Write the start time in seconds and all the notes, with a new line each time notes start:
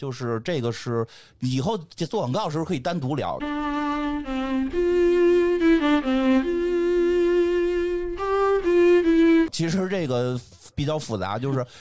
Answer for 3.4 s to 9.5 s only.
3.40 D4
4.24 C4
4.73 F4
5.60 E4
5.80 D4
6.02 C4
6.43 F4
8.17 G4
8.64 F4
9.03 E4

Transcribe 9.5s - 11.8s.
其实这个比较复杂，就是